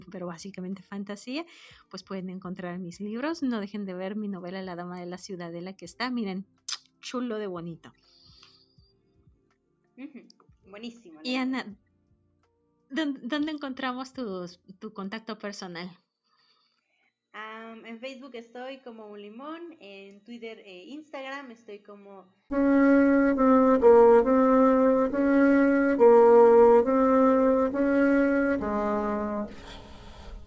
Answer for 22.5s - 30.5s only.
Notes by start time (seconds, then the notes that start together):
22.50 C#4
23.35 C4
23.80 A#3
24.23 C4
25.10 C#4
25.97 A#3
26.83 C4
27.72 C#4
28.59 G#3